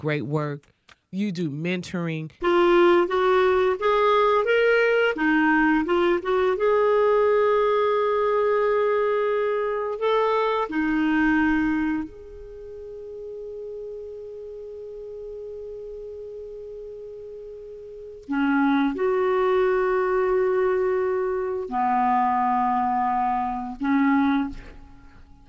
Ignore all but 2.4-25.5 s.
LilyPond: \new Staff \with { instrumentName = "clarinet" } { \time 4/4 \tempo 4 = 87 f'4 fis'4 gis'4 ais'4 | dis'4 f'8 fis'8 gis'2~ | gis'2. a'4 | dis'2 gis'2~ |
gis'1~ | gis'2. cis'4 | fis'1 | b2. cis'4 | }